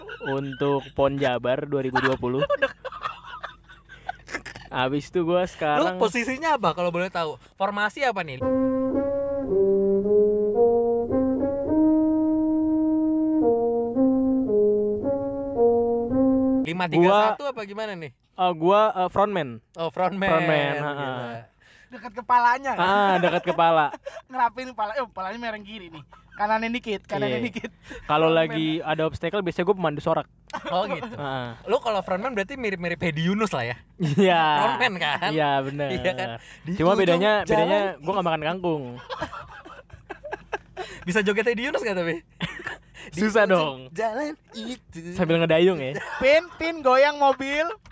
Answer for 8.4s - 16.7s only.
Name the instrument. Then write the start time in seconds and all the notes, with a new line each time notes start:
tuba
8.40 C4
8.93 C#4
9.49 G3
10.03 G#3
10.54 A#3
11.10 C4
11.39 C#4
11.67 D#4
13.41 A#3
13.95 C4
14.46 G#3
15.02 C#4
15.55 A#3
16.10 C4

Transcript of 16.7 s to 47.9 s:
531 Gua- apa gimana nih? eh, gua eh, frontman. Oh, frontman. Frontman, Gila. Dekat kepalanya kan. Ah, dekat kepala. Ngerapin kepala. Eh, kepalanya mereng kiri nih. Kanannya dikit, kanannya Iya. dikit. Kalau lagi ada obstacle biasanya gua pemandu sorak. Oh gitu. Ah. Lu kalau frontman berarti mirip-mirip Hedi Yunus lah ya. Iya. Frontman kan? Iya, benar. Iya kan? Di Cuma bedanya jalan bedanya gua gak makan kangkung. Bisa joget Hedi Yunus gak tapi? Di Susah dong. Jalan itu. Sambil ngedayung ya. Pin, pin goyang mobil.